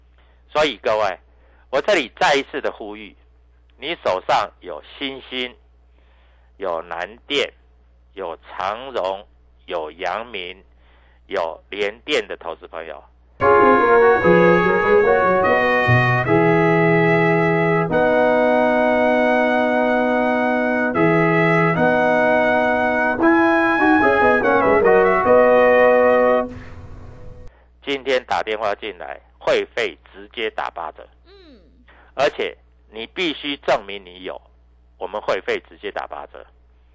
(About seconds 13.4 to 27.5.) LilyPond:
<<
  \new Staff \with { instrumentName = "trumpet" } { \time 4/4 \tempo 4 = 147 cis''1~ | cis''4 dis''2 e''4~ | e''2. fis''4~ | fis''1~ |
fis''2~ fis''8 e''4.~ | e''8 fis''2.~ fis''8 | gis''2. fis''8 e''8 | dis''8 e''8 dis''2. | }
  \new Staff \with { instrumentName = "horn" } { \time 4/4 gis'4 ais'4 b'4 ais'8 b'8 | cis''4. b'2~ b'8~ | b'1~ | b'1~ |
b'1~ | b'1~ | b'2 e''8 dis''8 cis''8 b'8 | ais'4 b'2. | }
  \new Staff \with { instrumentName = "trombone" } { \time 4/4 f'4. fis'8 gis'2 | fis'2. gis'4~ | gis'2. dis'4~ | dis'1~ |
dis'2~ dis'8 gis'4.~ | gis'8 dis'2.~ dis'8 | e'4. fis'8 gis'4 cis'4 | fis'1 | }
  \new Staff \with { instrumentName = "tuba" } { \time 4/4 cis'8 c'8 ais4 f4 fis8 gis8 | ais8 fis8 b4 b,4 e4~ | e2. b4~ | b1~ |
b2~ b8 e4.~ | e8 b2.~ b8 | e'4. dis'8 cis'8 b8 ais8 gis8 | fis4 b2. | }
>>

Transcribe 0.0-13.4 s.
所以各位，我这里再一次的呼吁，你手上有新星、有南电、有长荣、有阳明、有联电的投资朋友，